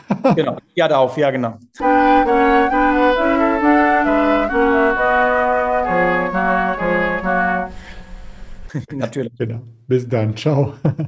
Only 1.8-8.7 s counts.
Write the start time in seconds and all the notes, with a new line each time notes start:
1.80 B3 D4 B4 G5
2.23 A#3 C#4 C#5 F#5
2.69 B3 D4 B4 G5
2.92 F#5
3.15 C#4 E4 E5
3.39 A4
3.58 D4 F#5
4.04 G#3 B4 E5
4.47 A#3 C#4 F#4 F#5
4.72 E5
4.95 B3 D#5
5.84 F3 G#4 C#5
6.31 F#3 A#3 F#4
6.75 F3 G#3 G#4
7.21 F#3 A#3 F#4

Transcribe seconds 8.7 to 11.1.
Natürlich. Genau. Bis dann. Ciao.